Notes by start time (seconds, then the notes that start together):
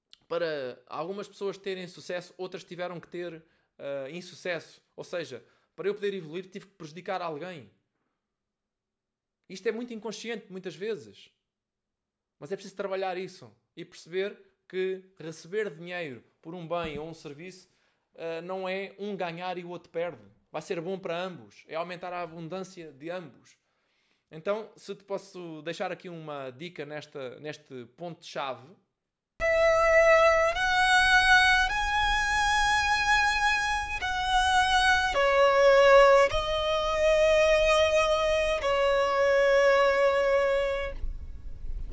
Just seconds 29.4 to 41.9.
29.40 E5
30.54 F#5
31.69 G#5
34.00 F#5
35.14 C#5
36.30 D#5
38.62 C#5